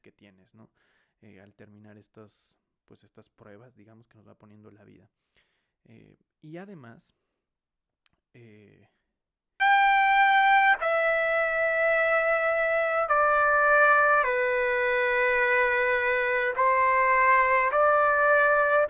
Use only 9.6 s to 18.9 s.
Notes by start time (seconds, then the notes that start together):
9.60 G5
10.81 E5
13.08 D5
14.23 B4
16.55 C5
17.71 D5